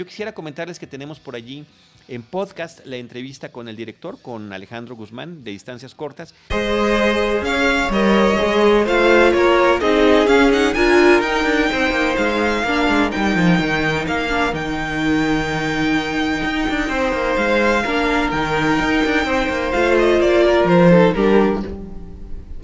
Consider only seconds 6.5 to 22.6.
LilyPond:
<<
  \new Staff \with { instrumentName = "violin" } { \time 4/4 \tempo 4 = 127 dis''2 f''4 dis''4~ | dis''4 f''4 cis''4 dis''4 | f''8 fis''8 gis''4 g''2 | f''2 g''2 |
f''4 g''2.~ | g''2. f''4~ | f''4 g''2. | f''8 dis''8 d''4 c''4 ais'4 | }
  \new Staff \with { instrumentName = "violin" } { \time 4/4 c''2 cis''2~ | cis''4 c''4 ais'4 gis'4~ | gis'4 ais'2 c''4~ | c''4 ais'2.~ |
ais'1~ | ais'2 c''2 | ais'2. c''4~ | c''4. ais'4 a'8 g'4 | }
  \new Staff \with { instrumentName = "viola" } { \time 4/4 gis'2. ais'4 | gis'4 f'2 dis'4 | cis'8 dis'8 f'4 dis'2~ | dis'4 d'4 dis'2~ |
dis'8 d'8 dis'2.~ | dis'1 | d'4 dis'2. | f'2~ f'8 dis'8 d'4 | }
  \new Staff \with { instrumentName = "cello" } { \time 4/4 gis2 cis'4 g4 | gis4 a4 ais4 c'4 | cis'4 d'4 dis'8 d'8 c'8 ais8 | gis4 ais8 gis8 g8 f8 dis4 |
ais4 dis2.~ | dis4 dis'8 d'8 c'8 ais8 gis4 | ais4 dis4 dis'8 d'8 c'8 ais8 | a4 ais4 f4 g4 | }
>>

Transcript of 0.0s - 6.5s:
Yo quisiera comentarles que tenemos por allí en podcast la entrevista con el director, con Alejandro Guzmán, de Distancias Cortas,